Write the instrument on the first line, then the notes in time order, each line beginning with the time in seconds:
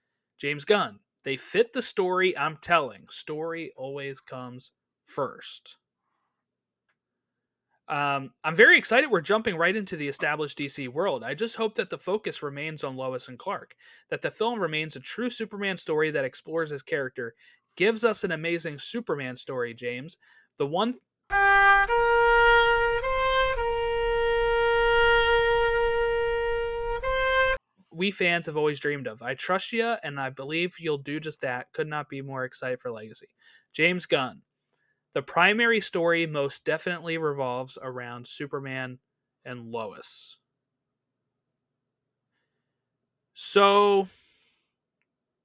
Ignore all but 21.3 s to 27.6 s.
oboe
21.30 G4
21.88 A#4
23.02 C5
23.56 A#4
27.02 C5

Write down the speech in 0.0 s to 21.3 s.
James Gunn. They fit the story I'm telling. Story always comes first. Um, I'm very excited we're jumping right into the established DC world. I just hope that the focus remains on Lois and Clark, that the film remains a true Superman story that explores his character, gives us an amazing Superman story, James, the one